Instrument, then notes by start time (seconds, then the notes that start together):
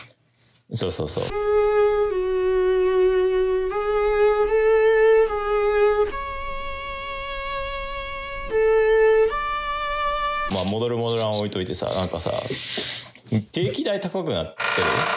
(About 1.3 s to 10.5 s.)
viola
1.30 G#4
2.10 F#4
3.70 G#4
4.48 A4
5.27 G#4
6.11 C#5
8.50 A4
9.30 D5